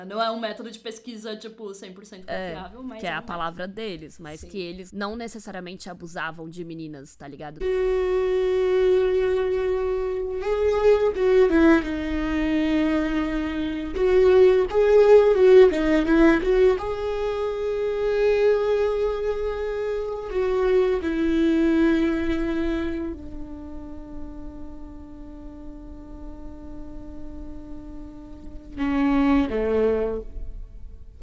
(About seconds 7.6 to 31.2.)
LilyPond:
\new Staff \with { instrumentName = "viola" } { \time 4/4 \tempo 4 = 85 fis'1 | gis'4 fis'8 e'8 dis'2~ | dis'4 fis'4 gis'4 fis'8 dis'8 | e'8 fis'8 gis'2.~ |
gis'2 fis'4 e'4~ | e'2 d'2~ | d'1~ | d'2 cis'4 a4 | }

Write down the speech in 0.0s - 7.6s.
Não é um método de pesquisa, tipo, 100% confiável, mas. Que é, é a palavra deles, mas Sim. que eles não necessariamente abusavam de meninas, tá ligado?